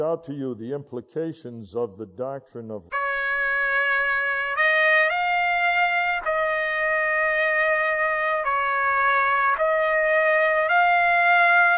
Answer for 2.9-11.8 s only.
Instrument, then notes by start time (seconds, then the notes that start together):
trumpet
2.92 C#5
4.56 D#5
5.09 F5
6.25 D#5
8.44 C#5
9.58 D#5
10.68 F5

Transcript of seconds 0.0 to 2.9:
out to you the implications of the doctrine of